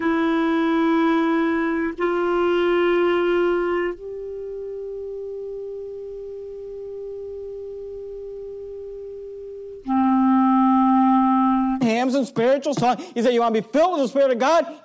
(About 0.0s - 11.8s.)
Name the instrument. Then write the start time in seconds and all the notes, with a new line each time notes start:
clarinet
0.00 E4
1.98 F4
3.93 G4
9.84 C4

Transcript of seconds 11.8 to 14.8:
hymns and spiritual songs. He said, you want to be filled with the Spirit of God?